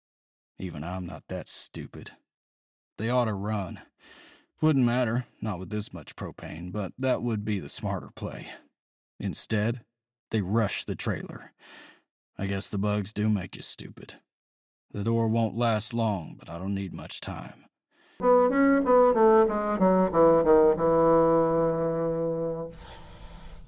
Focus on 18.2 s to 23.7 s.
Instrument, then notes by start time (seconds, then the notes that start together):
bassoon
18.20 B3
18.49 C#4
18.84 B3
19.13 A3
19.48 G#3
19.78 F#3
20.11 E3
20.43 D#3
20.76 E3